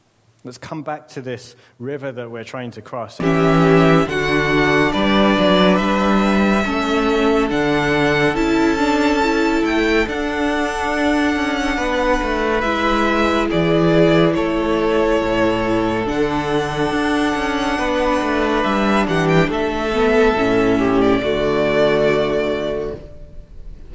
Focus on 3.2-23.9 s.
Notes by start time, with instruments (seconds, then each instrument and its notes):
3.20 cello E3, viola C#4, violin G4 E5
4.06 cello D3, viola D4, violin F#4 F#5
4.92 cello G3, violin B4 D5
5.38 cello F#3
5.76 cello G3, violin E5
6.65 cello A3, viola C#4, violin A4
7.49 cello D3, viola D4, violin F#5
8.34 cello C#4, viola E4, violin A5
8.77 viola D4
9.23 viola E4
9.63 cello A3, violin G5
10.07 cello D4, viola D4, violin F#5
11.35 cello C#4
11.76 cello B3, violin B4
12.22 cello A3
12.60 cello G#3, viola E4, violin E5
13.48 cello E3, violin G#4 D5
14.34 cello A3, violin A4 C#5
15.22 cello A2
16.05 cello D3, viola D4, violin F#5
16.91 cello D4
17.35 cello C#4
17.78 cello B3, violin B4
18.21 cello A3
18.63 cello G3, violin E5
19.07 cello E3, violin G4 F#5
19.27 violin G5
19.48 cello A3, violin A4 E5
19.93 viola B3
20.35 cello A2, viola C#4
20.78 violin G4
21.00 violin D5
21.19 cello D3, viola A3, violin F#4